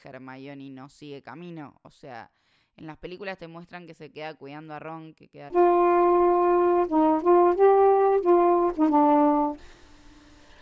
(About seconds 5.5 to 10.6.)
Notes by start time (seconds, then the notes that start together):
5.50 F4
6.87 D#4
7.21 F4
7.55 G4
8.20 F4
8.76 D#4
8.88 D4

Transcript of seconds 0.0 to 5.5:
Hermione no sigue camino. O sea, en las películas te muestran que se queda cuidando a Ron, que queda